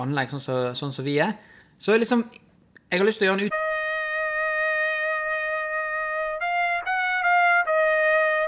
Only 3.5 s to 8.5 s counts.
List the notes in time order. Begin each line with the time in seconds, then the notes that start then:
3.50 D#5
6.40 F5
6.85 F#5
7.23 F5
7.66 D#5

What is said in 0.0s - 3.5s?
anlegg, sånn som sånn så vi er. Så liksom, jeg har lyst til å gjøre en